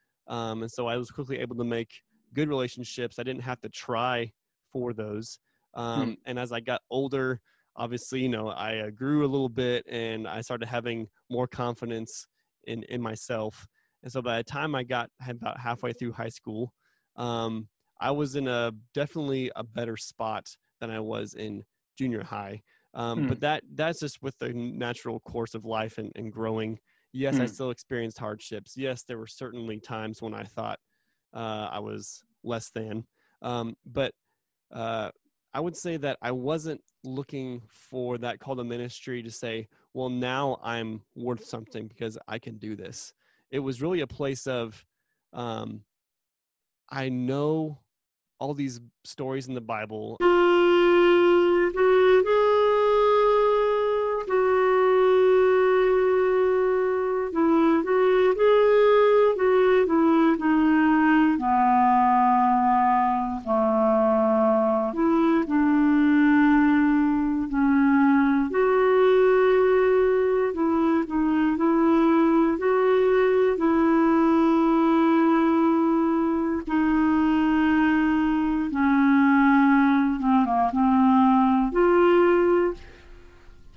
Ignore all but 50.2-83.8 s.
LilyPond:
\new Staff \with { instrumentName = "clarinet" } { \time 4/4 \tempo 4 = 59 f'4. fis'8 gis'2 | fis'2. e'8 fis'8 | gis'4 fis'8 e'8 dis'4 b4~ | b4 a4. e'8 d'4~ |
d'4 cis'4 fis'2 | e'8 dis'8 e'4 fis'4 e'4~ | e'2 dis'2 | cis'4. c'16 ais16 c'4 f'4 | }